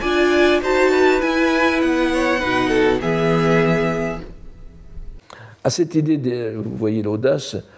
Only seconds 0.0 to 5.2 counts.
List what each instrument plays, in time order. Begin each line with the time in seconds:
0.00 cello D4, viola F4, violin D5 G#5
0.62 cello D#4, viola F#4, violin C5 A5
0.91 violin B4
1.20 viola E4, cello E4, violin G#5
1.81 cello B3, violin F#5
2.13 violin C#5
2.39 cello B2, viola D#4, violin B4
2.68 violin A4
3.00 cello E3, viola B3, violin G#4 E5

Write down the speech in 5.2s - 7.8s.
à cette idée, vous voyez l'audace,